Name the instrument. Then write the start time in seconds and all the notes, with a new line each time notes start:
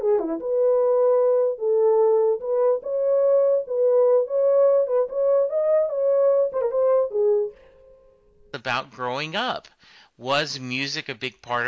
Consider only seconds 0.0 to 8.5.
horn
0.00 G#4
0.19 E4
0.39 B4
1.58 A4
2.40 B4
2.82 C#5
3.67 B4
4.27 C#5
4.87 B4
5.09 C#5
5.49 D#5
5.89 C#5
6.52 C5
6.61 A#4
6.71 C5
7.10 G#4